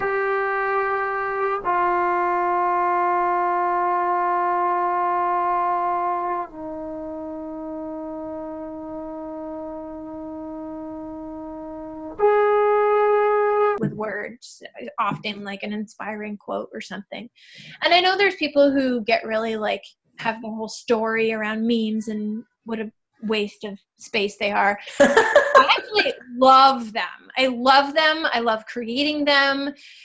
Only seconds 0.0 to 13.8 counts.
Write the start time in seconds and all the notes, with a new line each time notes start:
0.00 G4
1.64 F4
6.49 D#4
12.18 G#4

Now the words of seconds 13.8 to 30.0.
with words, often like an inspiring quote or something. And I know there's people who get really like have the whole story around memes and what a waste of space they are. I actually love them. I love them. I love creating them